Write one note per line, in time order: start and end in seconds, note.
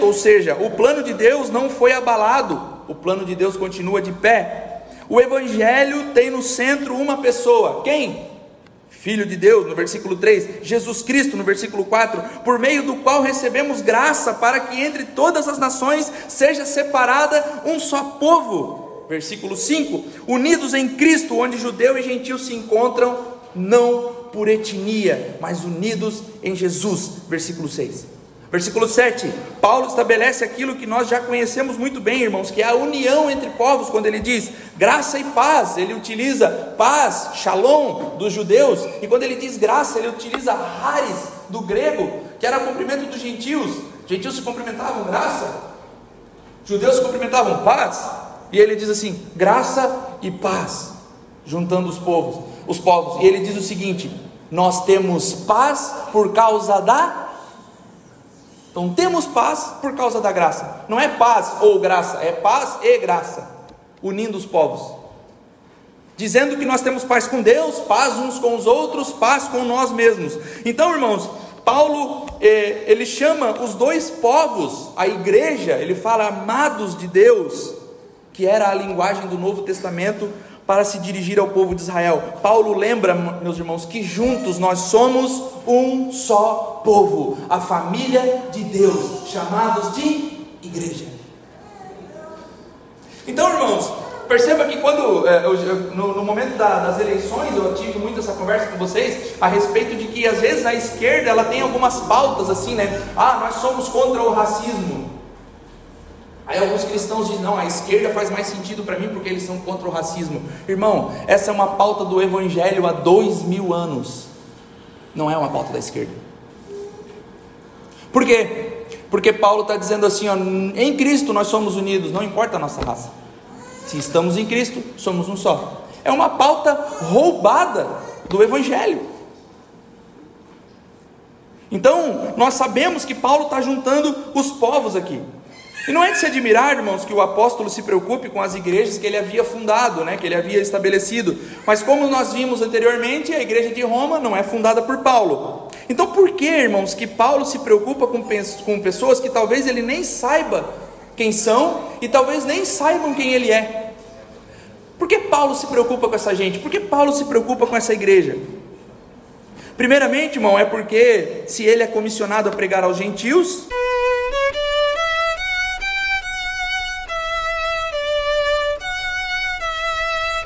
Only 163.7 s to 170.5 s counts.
163.70 164.31 B4
164.31 164.52 C#5
164.53 164.95 D5
164.95 165.36 E5
165.36 165.79 F#5
165.80 166.21 G5
166.21 167.06 F#5
167.08 167.92 E5
167.92 168.76 D5
168.80 169.60 F#5
169.60 170.44 E5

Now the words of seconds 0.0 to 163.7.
ou seja, o plano de Deus não foi abalado, o plano de Deus continua de pé, o Evangelho tem no centro uma pessoa, quem? Filho de Deus, no versículo 3, Jesus Cristo, no versículo 4, por meio do qual recebemos graça para que entre todas as nações seja separada um só povo. Versículo 5: unidos em Cristo, onde judeu e gentil se encontram, não por etnia, mas unidos em Jesus. Versículo 6. Versículo 7, Paulo estabelece aquilo que nós já conhecemos muito bem, irmãos, que é a união entre povos, quando ele diz graça e paz, ele utiliza paz, shalom, dos judeus, e quando ele diz graça, ele utiliza haris, do grego, que era cumprimento dos gentios, gentios se cumprimentavam graça, judeus se cumprimentavam paz, e ele diz assim, graça e paz, juntando os povos, os povos, e ele diz o seguinte, nós temos paz por causa da então temos paz por causa da graça. Não é paz ou graça, é paz e graça, unindo os povos. Dizendo que nós temos paz com Deus, paz uns com os outros, paz com nós mesmos. Então, irmãos, Paulo eh, ele chama os dois povos, a igreja, ele fala amados de Deus, que era a linguagem do Novo Testamento para se dirigir ao povo de Israel. Paulo lembra, meus irmãos, que juntos nós somos um só povo, a família de Deus, chamados de igreja. Então, irmãos, perceba que quando, é, no, momento da, das eleições, eu tive muito essa conversa com vocês a respeito de que às vezes a esquerda ela tem algumas pautas assim, né? Ah, nós somos contra o racismo. Aí alguns cristãos dizem, não, a esquerda faz mais sentido para mim porque eles são contra o racismo. Irmão, essa é uma pauta do Evangelho há dois mil anos. Não é uma pauta da esquerda. Por quê? Porque Paulo está dizendo assim, ó, em Cristo nós somos unidos, não importa a nossa raça. Se estamos em Cristo, somos um só. É uma pauta roubada do Evangelho. Então, nós sabemos que Paulo está juntando os povos aqui. E não é de se admirar, irmãos, que o apóstolo se preocupe com as igrejas que ele havia fundado, né, que ele havia estabelecido. Mas como nós vimos anteriormente, a igreja de Roma não é fundada por Paulo. Então por que, irmãos, que Paulo se preocupa com, com pessoas que talvez ele nem saiba quem são e talvez nem saibam quem ele é? Por que Paulo se preocupa com essa gente? Por que Paulo se preocupa com essa igreja? Primeiramente, irmão, é porque se ele é comissionado a pregar aos gentios,